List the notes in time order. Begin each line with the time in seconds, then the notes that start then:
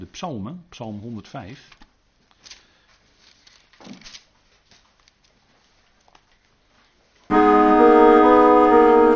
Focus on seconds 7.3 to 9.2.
7.30 G#3 B3 D#4 G#4
7.77 A#3
8.21 B3
8.69 A#3